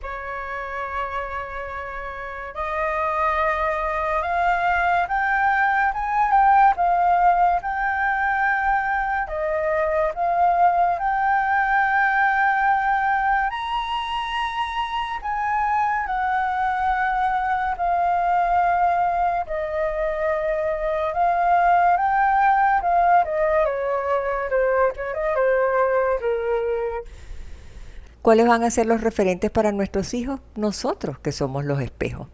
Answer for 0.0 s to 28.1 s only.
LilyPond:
\new Staff \with { instrumentName = "flute" } { \time 4/4 \tempo 4 = 71 cis''2. dis''4~ | dis''4 f''4 g''4 gis''8 g''8 | f''4 g''2 dis''4 | f''4 g''2. |
ais''2 gis''4 fis''4~ | fis''4 f''2 dis''4~ | dis''4 f''4 g''4 f''8 dis''8 | cis''4 c''8 cis''16 dis''16 c''4 ais'4 | }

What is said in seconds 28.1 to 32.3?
¿cuáles van a ser los referentes para nuestros hijos? Nosotros, que somos los espejos.